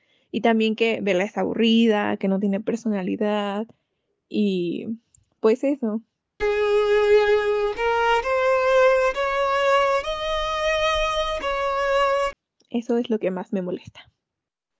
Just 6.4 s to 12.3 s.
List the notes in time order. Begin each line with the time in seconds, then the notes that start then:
6.40 G#4
7.76 A#4
8.23 C5
9.14 C#5
10.03 D#5
11.41 C#5